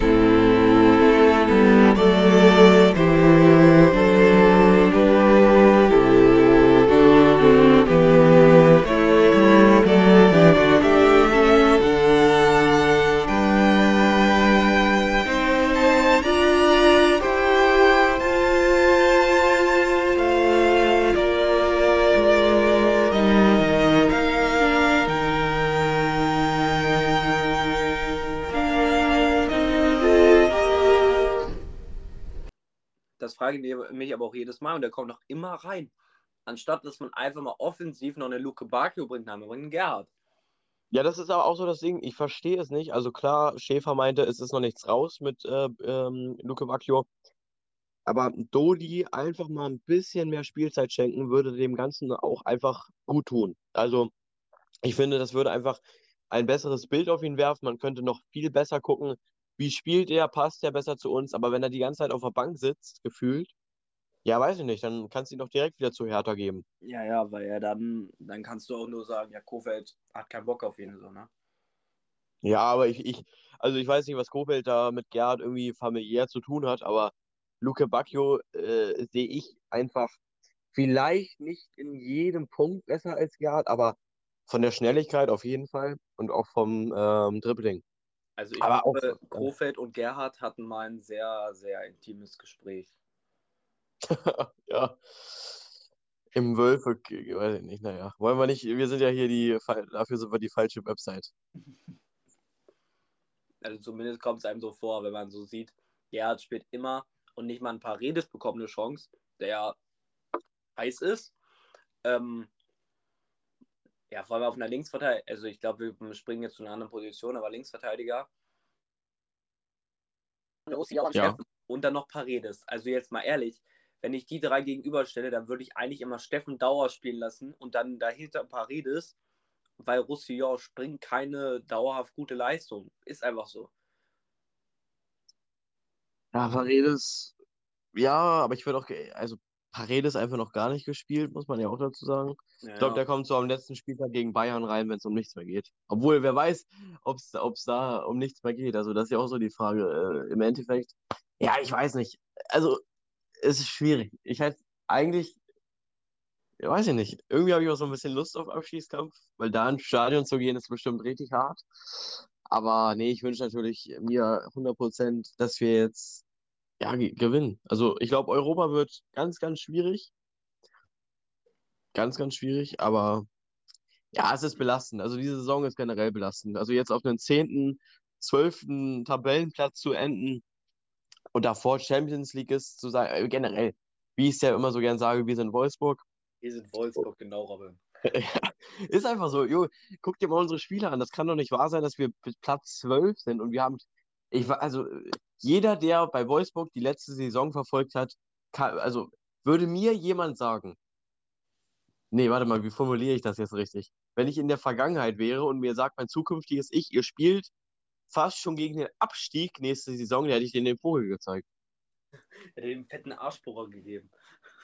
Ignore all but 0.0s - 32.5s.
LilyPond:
<<
  \new Staff \with { instrumentName = "violin" } { \time 4/4 \tempo 4 = 61 a'2 d''4 c''4~ | c''4 b'4 a'2 | b'4 cis''4 d''4 e''4 | fis''4. g''2~ g''8 |
a''8 ais''4 g''4 a''4.~ | a''8 f''4 d''2 dis''8~ | dis''8 f''4 g''2~ g''8~ | g''4 f''4 dis''2 | }
  \new Staff \with { instrumentName = "violin" } { \time 4/4 e'2 a'4 g'4 | a'4 g'2 fis'4 | g'4 e'4 a'8 g'16 fis'16 g'8 a'8~ | a'4. b'2 c''8~ |
c''8 d''4 c''2~ c''8~ | c''4. ais'2~ ais'8~ | ais'1~ | ais'2~ ais'8 a'8 ais'4 | }
  \new Staff \with { instrumentName = "viola" } { \time 4/4 c'4. b8 a4 e'4 | d'2 e'4 d'8 c'8 | b4 a4. d'4 cis'8 | d'2.~ d'8 dis'8~ |
dis'8 f'4 g'4 f'4.~ | f'2.~ f'8 dis'8~ | dis'4 d'8 dis'2~ dis'8~ | dis'4 d'4 dis'8 f'8 g'4 | }
  \new Staff \with { instrumentName = "cello" } { \time 4/4 a,4 a8 g8 fis4 e4 | fis4 g4 c4 d4 | e4 a8 g8 fis8 e16 d16 a4 | d4. g2 c'8~ |
c'8 d'4 e'4 f'4.~ | f'8 a4 ais4 gis4 g8 | dis8 ais4 dis2~ dis8~ | dis4 ais4 c'4 ais4 | }
>>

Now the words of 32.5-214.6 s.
das frage ich mich aber auch jedes Mal und der kommt noch immer rein. Anstatt dass man einfach mal offensiv noch eine Luke Bakio bringt, nein, wir bringen Gerhard. Ja, das ist aber auch so das Ding. Ich verstehe es nicht. Also klar, Schäfer meinte, es ist noch nichts raus mit äh, ähm, Luke Bacchio. Aber Dodi einfach mal ein bisschen mehr Spielzeit schenken, würde dem Ganzen auch einfach gut tun. Also ich finde, das würde einfach ein besseres Bild auf ihn werfen. Man könnte noch viel besser gucken, wie spielt er, passt er besser zu uns. Aber wenn er die ganze Zeit auf der Bank sitzt, gefühlt, ja, weiß ich nicht, dann kannst du ihn doch direkt wieder zu Hertha geben. Ja, ja, weil er dann, dann kannst du auch nur sagen, ja, Kofeld hat keinen Bock auf ihn, so, ne? Ja, aber ich, ich, also ich weiß nicht, was Kofeld da mit Gerhard irgendwie familiär zu tun hat, aber Luke Bacchio äh, sehe ich einfach vielleicht nicht in jedem Punkt besser als Gerhard, aber von der Schnelligkeit auf jeden Fall und auch vom ähm, Dribbling. Also ich Aber auch- glaube, Kofeld und Gerhard hatten mal ein sehr, sehr intimes Gespräch. Ja. Im Wölfe, weiß ich nicht, naja. Wollen wir nicht, wir sind ja hier die, dafür sind wir die falsche Website. Also zumindest kommt es einem so vor, wenn man so sieht, Gerhard spielt immer und nicht mal ein paar Redes bekommt eine Chance, der heiß ist. Ähm, ja, vor allem auf einer Linksverteidiger, also ich glaube, wir springen jetzt zu einer anderen Position, aber Linksverteidiger. Ja. Und dann noch Paredes. Also jetzt mal ehrlich, wenn ich die drei gegenüberstelle, dann würde ich eigentlich immer Steffen Dauer spielen lassen und dann dahinter Paredes, weil Roussillon springt keine dauerhaft gute Leistung. Ist einfach so. Ja, Paredes, ja, aber ich würde auch, also Paredes einfach noch gar nicht gespielt, muss man ja auch dazu sagen. Ja, Ich glaube, der kommt so am letzten Spieltag gegen Bayern rein, wenn es um nichts mehr geht. Obwohl, wer weiß, ob es da um nichts mehr geht. Also, das ist ja auch so die Frage. Äh, im Endeffekt, ja, ich weiß nicht. Also, es ist schwierig. Ich halt eigentlich, ja, weiß ich nicht. Irgendwie habe ich auch so ein bisschen Lust auf Abschießkampf, weil da ins Stadion zu gehen, ist bestimmt richtig hart. Aber nee, ich wünsche natürlich mir 100%, dass wir jetzt ja, ge- gewinnen. Also, ich glaube, Europa wird ganz, ganz schwierig. Ganz, ganz schwierig, aber ja, es ist belastend. Also diese Saison ist generell belastend. Also jetzt auf einen zehnten, zwölften Tabellenplatz zu enden und davor Champions League ist zu sein, äh, generell, wie ich es ja immer so gern sage, wir sind Wolfsburg. Wir sind Wolfsburg, genau, Robin. Ist einfach so, jo, guck dir mal unsere Spiele an. Das kann doch nicht wahr sein, dass wir bis Platz 12 sind und wir haben, ich war, also jeder, der bei Wolfsburg die letzte Saison verfolgt hat, kann, also würde mir jemand sagen, nee, warte mal, wie formuliere ich das jetzt richtig? Wenn ich in der Vergangenheit wäre und mir sagt mein zukünftiges Ich, ihr spielt fast schon gegen den Abstieg nächste Saison, dann hätte ich denen den Vogel gezeigt. Er hat dem fetten Arschbohrer gegeben.